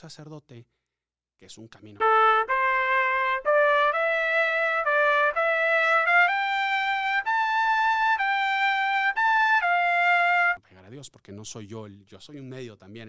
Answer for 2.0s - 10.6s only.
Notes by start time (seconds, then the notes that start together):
2.00 A4
2.48 C5
3.45 D5
3.92 E5
4.84 D5
5.35 E5
6.06 F5
6.28 G5
7.25 A5
8.18 G5
9.15 A5
9.61 F5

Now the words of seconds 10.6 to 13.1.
a pegar a Dios, porque no soy yo, el- yo soy un medio también